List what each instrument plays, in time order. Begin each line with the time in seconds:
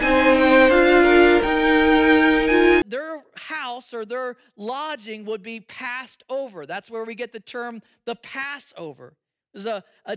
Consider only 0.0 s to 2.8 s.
0.00 cello C4, viola D#4, violin C5 G#5
0.35 violin G5
0.69 cello D4, viola F4, violin F5
1.02 violin A#4
1.42 viola D#4, cello D#4, violin G5
2.47 viola F4, violin G#5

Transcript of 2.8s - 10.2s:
their house or their lodging would be passed over. That's where we get the term the passover. There's a, a